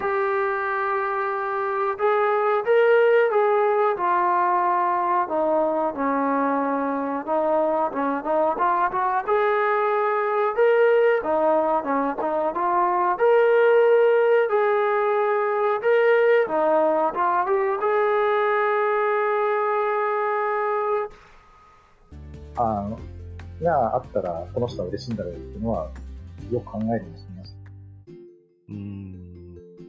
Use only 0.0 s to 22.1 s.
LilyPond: \new Staff \with { instrumentName = "trombone" } { \time 4/4 \tempo 4 = 91 g'2. gis'4 | ais'4 gis'4 f'2 | dis'4 cis'2 dis'4 | cis'8 dis'8 f'8 fis'8 gis'2 |
ais'4 dis'4 cis'8 dis'8 f'4 | ais'2 gis'2 | ais'4 dis'4 f'8 g'8 gis'4~ | gis'1 | }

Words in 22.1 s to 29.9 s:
あの、があったら、この人は嬉しいんだろうっていうのは、よく考えるようにしてます。うーん